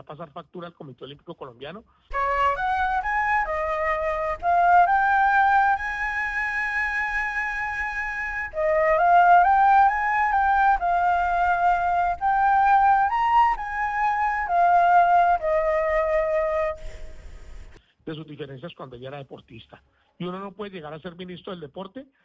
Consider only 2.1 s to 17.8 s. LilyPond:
\new Staff \with { instrumentName = "flute" } { \time 4/4 \tempo 4 = 131 cis''4 fis''4 gis''4 dis''4~ | dis''4 f''4 g''2 | gis''1~ | gis''2 dis''4 f''4 |
g''4 gis''4 g''4 f''4~ | f''2 g''2 | ais''4 gis''2 f''4~ | f''4 dis''2. | }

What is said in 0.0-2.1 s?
pasar factura al Comité Olímpico Colombiano